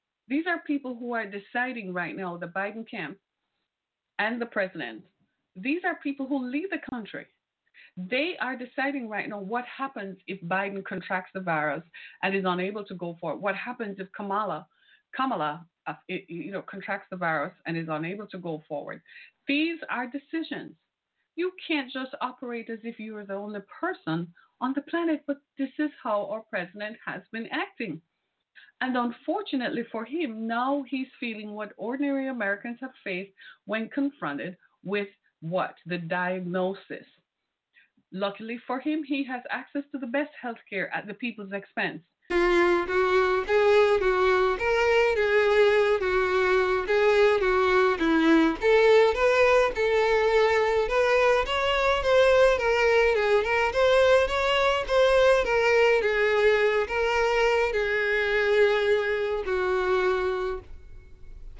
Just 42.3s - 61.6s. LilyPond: \new Staff \with { instrumentName = "violin" } { \time 4/4 \tempo 4 = 105 f'4 fis'4 gis'4 fis'4 | ais'4 gis'4. fis'4. | gis'4 fis'4 e'4 a'4 | b'4 a'2 b'4 |
cis''4 c''4 ais'4 gis'8 ais'8 | c''4 cis''4 c''4 ais'4 | gis'4. ais'4. gis'4~ | gis'2 fis'2 | }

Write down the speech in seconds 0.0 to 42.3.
These are people who are deciding right now, the Biden camp and the president. These are people who lead the country. They are deciding right now what happens if Biden contracts the virus and is unable to go for it. What happens if Kamala, Kamala, uh, you know, contracts the virus and is unable to go forward. These are decisions. You can't just operate as if you are the only person on the planet, but this is how our president has been acting. And unfortunately for him, now he's feeling what ordinary Americans have faced when confronted with what? The diagnosis. Luckily for him, he has access to the best health care at the people's expense.